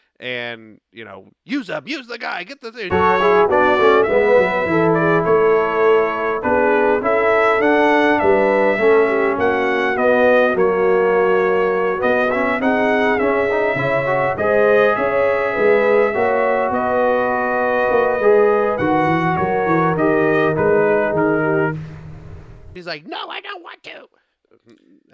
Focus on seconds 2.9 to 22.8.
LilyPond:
<<
  \new Staff \with { instrumentName = "trumpet" } { \time 4/4 \tempo 4 = 102 cis''4 d''4 e''4. d''8 | cis''2 b'4 e''4 | fis''4 e''2 fis''4 | dis''4 cis''2~ cis''8 dis''8 |
e''8 fis''4 e''2 dis''8~ | dis''8 e''2. dis''8~ | dis''2. fis''4 | cis''4 dis''4 b'4 ais'4 | }
  \new Staff \with { instrumentName = "horn" } { \time 4/4 a'8 gis'8 fis'4 b'4 a'8 gis'8 | a'2 gis'4 a'4~ | a'4 b'4 a'8 g'8 fis'4~ | fis'1~ |
fis'8 gis'2 cis''4 c''8~ | c''8 cis''4 b'4 cis''4 b'8~ | b'1 | ais'2~ ais'8 gis'4 g'8 | }
  \new Staff \with { instrumentName = "trombone" } { \time 4/4 fis'8 e'8 d'8 cis'8 b4 e'4~ | e'2 d'4 e'4 | d'2 cis'2 | b4 ais2~ ais8 b8 |
cis'8 dis'4 cis'8 dis'8 e'8 fis'8 gis'8~ | gis'2~ gis'8 fis'4.~ | fis'2 gis'4 fis'4~ | fis'4 g'4 dis'2 | }
  \new Staff \with { instrumentName = "tuba" } { \time 4/4 fis4 b8 a8 gis8 fis8 e4 | a2 b4 cis'4 | d'4 g4 a4 ais4 | b4 fis2~ fis8 b8~ |
b8 c'4 cis'4 cis4 gis8~ | gis8 cis'4 gis4 ais4 b8~ | b4. ais8 gis4 dis8 e8 | fis8 e8 dis4 gis4 dis4 | }
>>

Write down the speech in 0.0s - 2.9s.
and you know, use him, use the guy, get the thing.